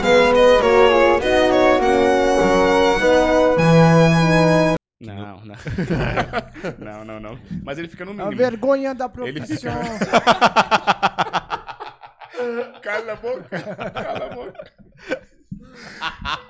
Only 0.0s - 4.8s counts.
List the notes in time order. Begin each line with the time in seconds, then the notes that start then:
0.00 G#3 B3 B4 F5
0.34 D#5
0.61 A#3 F#4 A#4 C#5
0.88 F4 G#4
1.20 B3 D#4 F#4 D#5
1.51 C#5
1.79 A#3 C#4 F#5
2.39 F#3 A#4
2.97 B3 D#4 B4
3.57 E3 E4 G#5
4.19 D#4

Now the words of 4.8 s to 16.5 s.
Não, não. não, não, não. Mas ele fica no A mínimo. vergonha da Ele profissão. Cala a boca! Cala a boca!